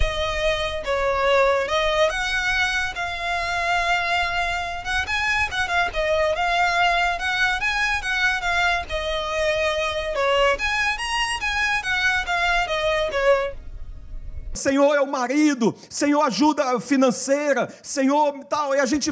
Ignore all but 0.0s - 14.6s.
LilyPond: \new Staff \with { instrumentName = "violin" } { \time 4/4 \tempo 4 = 142 dis''2 cis''2 | dis''4 fis''2 f''4~ | f''2.~ f''8 fis''8 | gis''4 fis''8 f''8 dis''4 f''4~ |
f''4 fis''4 gis''4 fis''4 | f''4 dis''2. | cis''4 gis''4 ais''4 gis''4 | fis''4 f''4 dis''4 cis''4 | }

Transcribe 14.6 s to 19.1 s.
Senhor, é o marido, Senhor, ajuda financeira, Senhor, tal. E a gente